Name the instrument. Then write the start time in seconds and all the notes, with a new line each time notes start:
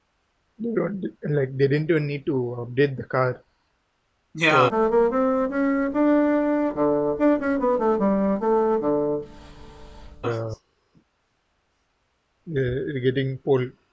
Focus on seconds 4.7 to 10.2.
bassoon
4.70 A3
4.90 A#3
5.10 C4
5.49 C#4
5.93 D4
6.74 D3
7.18 D4
7.39 C#4
7.59 B3
7.78 A3
7.98 G3
8.39 A3
8.80 D3